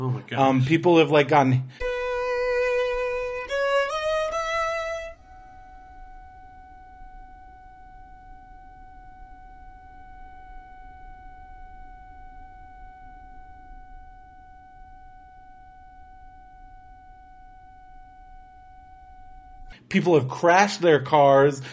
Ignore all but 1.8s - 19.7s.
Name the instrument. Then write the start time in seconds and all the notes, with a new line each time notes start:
violin
1.80 B4
3.49 C#5
3.89 D#5
4.32 E5
5.15 F#5